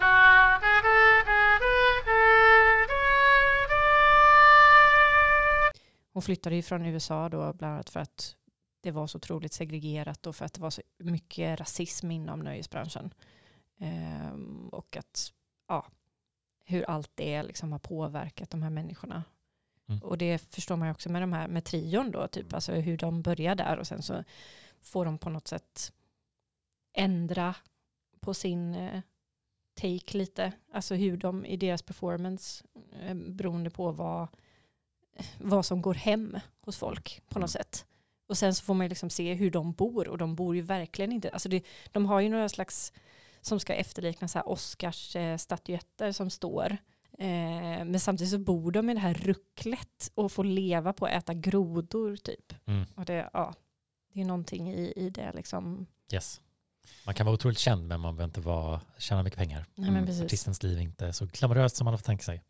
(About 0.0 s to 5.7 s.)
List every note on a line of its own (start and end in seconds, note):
0.00 0.58 F#4
0.61 0.82 G#4
0.82 1.23 A4
1.26 1.60 G#4
1.60 2.01 B4
2.06 2.88 A4
2.88 3.68 C#5
3.68 5.71 D5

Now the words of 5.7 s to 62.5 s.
hon flyttade ju från USA då bland annat för att det var så otroligt segregerat och för att det var så mycket rasism inom nöjesbranschen. Ehm, och att, ja, hur allt det liksom har påverkat de här människorna. Mm. Och det förstår man ju också med de här med trion då, typ, alltså hur de börjar där och sen så får de på något sätt ändra på sin eh, take lite, alltså hur de i deras performance, eh, beroende på vad, vad som går hem hos folk på något sätt. Och sen så får man ju liksom se hur de bor och de bor ju verkligen inte, alltså det, de har ju några slags som ska efterlikna så här Oscars eh, statyetter som står. Eh, men samtidigt så bor de i det här rucklet och får leva på att äta grodor typ. Mm. Och det, ja, det är någonting i, i det liksom. Yes. Man kan vara otroligt känd men man behöver inte vara, tjäna mycket pengar. Nej men Mm. Artistens liv är inte så glamoröst som man får tänka sig.